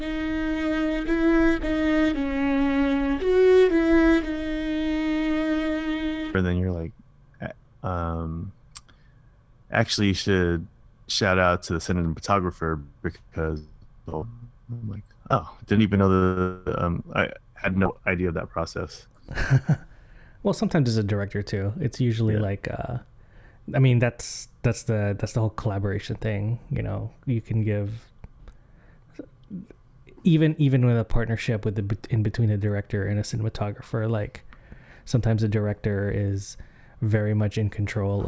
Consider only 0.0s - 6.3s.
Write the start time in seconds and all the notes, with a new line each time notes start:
0.00 D#4
1.06 E4
1.62 D#4
2.14 C#4
3.20 F#4
3.70 E4
4.22 D#4